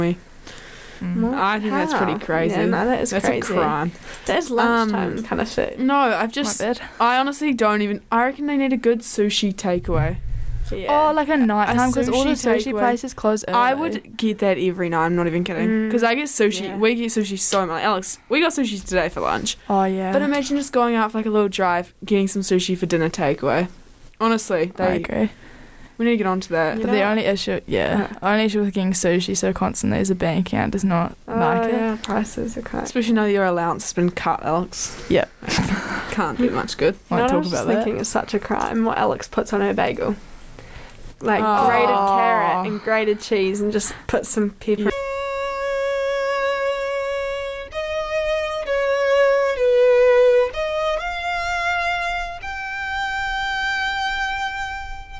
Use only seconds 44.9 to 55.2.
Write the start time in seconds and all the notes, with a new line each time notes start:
44.90 C#5
47.72 D#5
48.66 C#5
49.56 B4
50.53 D#5
50.99 F5
52.42 G5